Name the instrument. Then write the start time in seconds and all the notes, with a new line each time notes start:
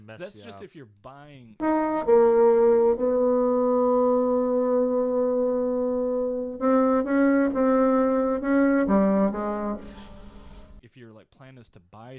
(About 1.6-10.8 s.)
bassoon
1.60 D#4
2.05 A#3
2.96 B3
6.59 C4
7.04 C#4
7.53 C4
8.41 C#4
8.87 G3
9.31 G#3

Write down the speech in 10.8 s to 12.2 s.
if your like plan is to buy